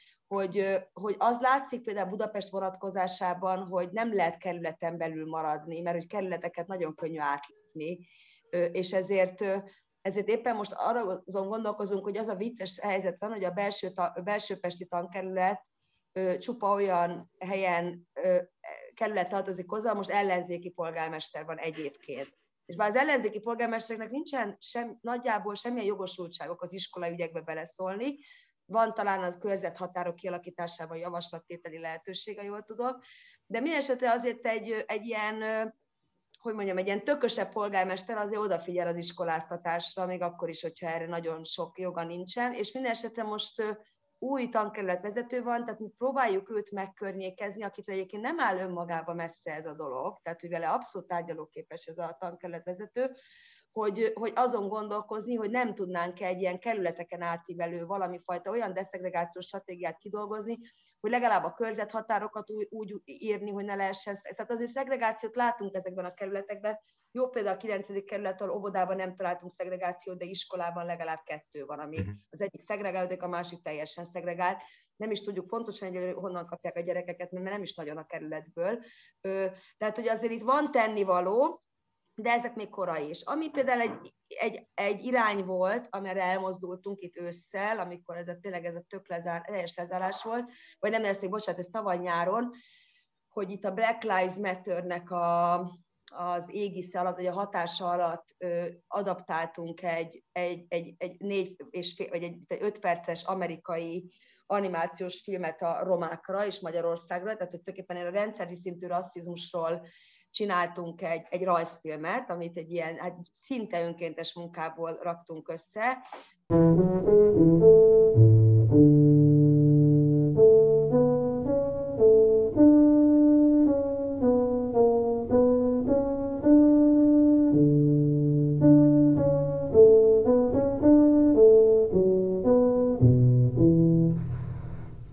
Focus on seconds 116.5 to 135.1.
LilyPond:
\new Staff \with { instrumentName = "tuba" } { \time 4/4 \tempo 4 = 109 e8 fis8 gis8 e8 a4 a,4 | d2. a4 | b4 cis'4 a4 d'4~ | d'4 cis'4 b4 ais4 |
b4 cis'4 d'2 | d2 d'4 cis'4 | a4 b8 cis'8 d'4 a4 | fis4 b4 b,4 e4 | }